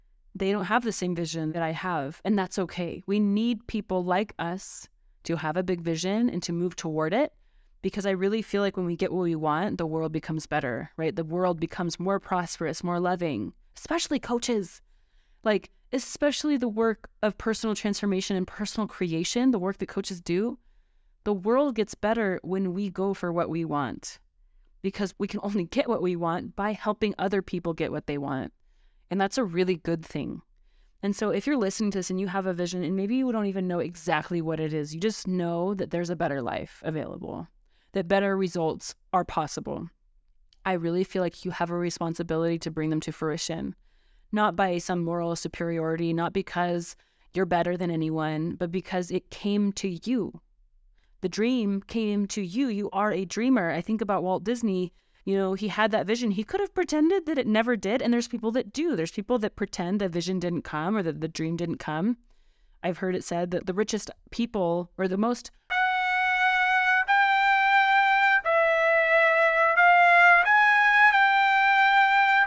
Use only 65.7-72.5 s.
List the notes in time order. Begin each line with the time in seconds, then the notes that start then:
65.70 F#5
67.07 G5
68.44 E5
69.76 F5
70.44 G#5
71.11 G5